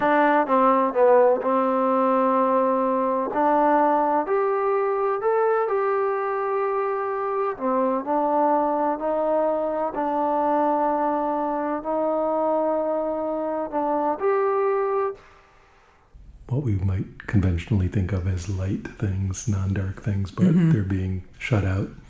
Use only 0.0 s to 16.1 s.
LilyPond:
\new Staff \with { instrumentName = "trombone" } { \time 4/4 \tempo 4 = 127 d'4 c'4 b4 c'4~ | c'2. d'4~ | d'4 g'2 a'4 | g'1 |
c'4 d'2 dis'4~ | dis'4 d'2.~ | d'4 dis'2.~ | dis'4 d'4 g'2 | }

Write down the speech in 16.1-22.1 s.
what we might conventionally think of as light things, non-dark things, but mm-hmm. they're being shut out.